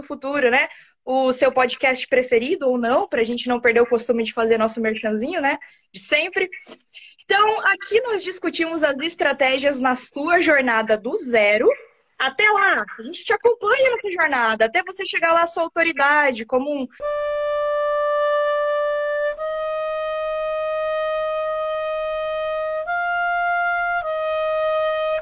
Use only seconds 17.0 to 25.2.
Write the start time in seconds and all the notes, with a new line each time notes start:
17.00 D5
19.36 D#5
22.85 F5
24.02 D#5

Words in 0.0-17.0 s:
Futuro, né? O seu podcast preferido ou não, para a gente não perder o costume de fazer nosso merchanzinho, né? De sempre. Então, aqui nós discutimos as estratégias na sua jornada do zero até lá. A gente te acompanha nessa jornada, até você chegar lá à sua autoridade, como um